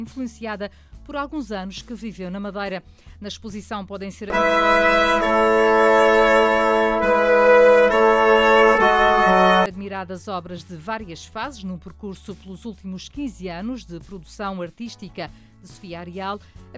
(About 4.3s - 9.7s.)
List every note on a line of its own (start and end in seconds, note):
4.30 5.22 G#3
4.30 8.78 E4
4.30 5.20 B4
4.30 5.21 E5
5.21 7.01 A3
5.21 7.00 A4
5.21 7.00 C#5
7.00 7.91 G#3
7.00 7.89 B4
7.00 7.90 B4
7.89 8.78 A3
7.89 9.66 A4
7.89 8.79 C#5
8.78 9.23 G#3
8.78 9.66 F#4
8.78 9.66 D#5
9.24 9.66 F#3